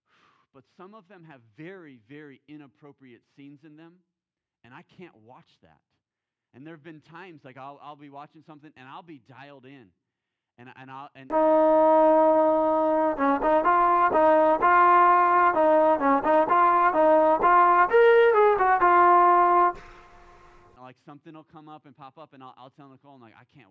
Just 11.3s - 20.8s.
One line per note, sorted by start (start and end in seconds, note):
11.30 13.16 D#4
13.16 13.40 C#4
13.42 13.64 D#4
13.64 14.11 F4
14.13 14.59 D#4
14.61 15.54 F4
15.54 15.99 D#4
15.99 16.22 C#4
16.24 16.47 D#4
16.49 16.93 F4
16.93 17.40 D#4
17.42 17.89 F4
17.89 18.33 A#4
18.33 18.57 G#4
18.58 18.80 F#4
18.80 19.74 F4